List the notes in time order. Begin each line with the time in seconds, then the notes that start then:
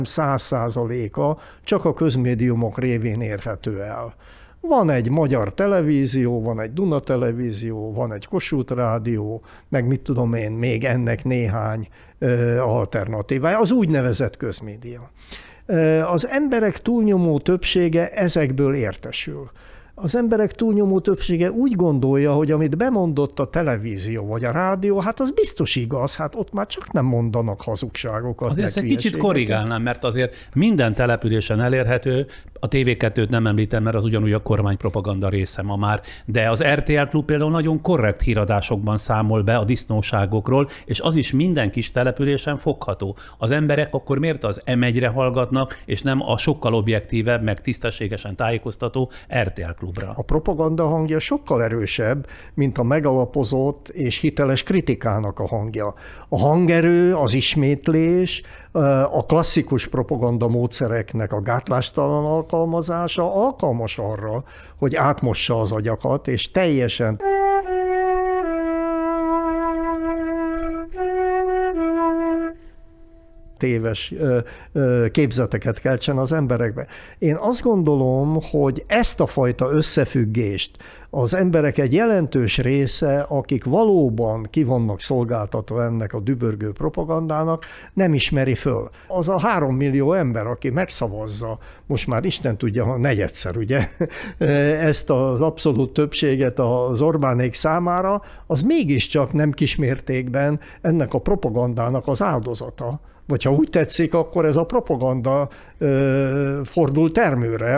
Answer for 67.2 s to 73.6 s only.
67.20 G4
67.63 F#4
68.42 E4
70.93 F#4
71.72 E4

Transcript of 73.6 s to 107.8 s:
téves képzeteket keltsen az emberekbe. Én azt gondolom, hogy ezt a fajta összefüggést az emberek egy jelentős része, akik valóban ki vannak szolgáltatva ennek a dübörgő propagandának, nem ismeri föl. Az a három millió ember, aki megszavazza, most már Isten tudja, negyedszer, ugye, ezt az abszolút többséget az Orbánék számára, az mégiscsak nem kismértékben ennek a propagandának az áldozata vagy ha úgy tetszik, akkor ez a propaganda ö, fordul termőre,